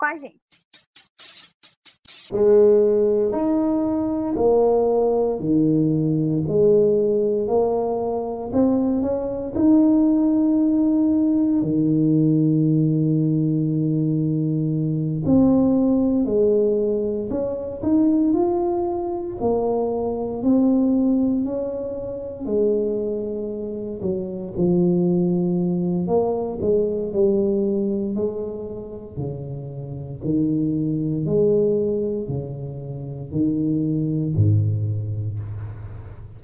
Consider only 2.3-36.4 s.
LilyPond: \new Staff \with { instrumentName = "tuba" } { \time 4/4 \tempo 4 = 58 gis4 dis'4 ais4 dis4 | gis4 ais4 c'8 cis'8 dis'4~ | dis'4 dis2.~ | dis8 c'4 gis4 cis'8 dis'8 f'8~ |
f'8 ais4 c'4 cis'4 gis8~ | gis4 fis8 f4. ais8 gis8 | g4 gis4 cis4 dis4 | gis4 cis4 dis4 gis,4 | }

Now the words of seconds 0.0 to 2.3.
com a gente.